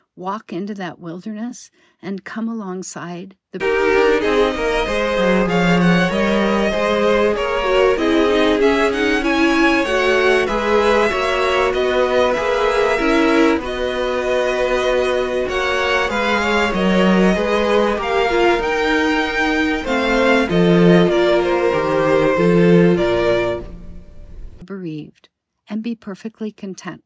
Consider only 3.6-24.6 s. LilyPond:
<<
  \new Staff \with { instrumentName = "violin" } { \time 4/4 \tempo 4 = 96 ais'4 dis''2 f''8 fis''8 | dis''2 cis''4 dis''4 | e''8 fis''8 gis''4 fis''4 e''4~ | e''4 dis''4 e''2 |
dis''2. fis''4 | f''4 dis''2 f''4 | g''2 f''4 dis''4 | d''8 c''2~ c''8 d''4 | }
  \new Staff \with { instrumentName = "violin" } { \time 4/4 g'4 gis'8 ais'8 c''4 cis''4~ | cis''4 c''4 ais'4 gis'4~ | gis'4 cis''2 b'4 | cis''4 b'2 ais'4 |
b'2. cis''4 | b'8 cis''4. b'4 ais'4~ | ais'2 c''4 a'4 | ais'2 a'4 ais'4 | }
  \new Staff \with { instrumentName = "viola" } { \time 4/4 dis'2 gis'2 | ais'4 gis'4. fis'8 e'8 dis'8 | cis'8 dis'8 e'4 fis'4 gis'4 | fis'2 gis'4 e'4 |
fis'1 | gis'4 ais'4 gis'4 g'8 f'8 | dis'2 c'4 f'4~ | f'4 g'4 f'2 | }
  \new Staff \with { instrumentName = "cello" } { \time 4/4 dis'8 d'8 c'8 ais8 gis8 fis8 f4 | g4 gis4 ais4 c'4 | cis'2 a4 gis4 | ais4 b4 ais4 cis'4 |
b2. ais4 | gis4 fis4 gis4 ais4 | dis'2 a4 f4 | ais4 dis4 f4 ais,4 | }
>>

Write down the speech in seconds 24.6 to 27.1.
bereaved and be perfectly content